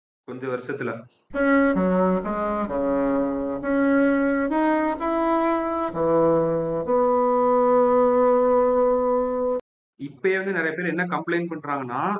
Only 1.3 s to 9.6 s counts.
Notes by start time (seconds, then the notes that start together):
1.34 C#4
1.74 F#3
2.24 G#3
2.67 C#3
3.61 C#4
4.50 D#4
4.99 E4
5.93 E3
6.84 B3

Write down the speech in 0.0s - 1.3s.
கொஞ்சம் வருஷத்துல.